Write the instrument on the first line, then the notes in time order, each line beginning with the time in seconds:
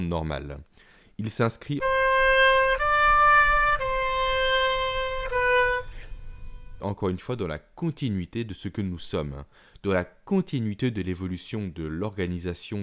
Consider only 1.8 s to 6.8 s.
oboe
1.80 C5
2.79 D5
3.79 C5
5.30 B4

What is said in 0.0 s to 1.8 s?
normal. Il s'inscrit